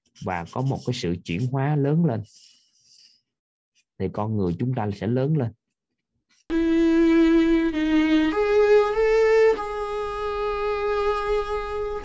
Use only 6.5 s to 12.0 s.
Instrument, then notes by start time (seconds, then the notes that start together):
viola
6.50 E4
7.73 D#4
8.32 G#4
8.93 A4
9.56 G#4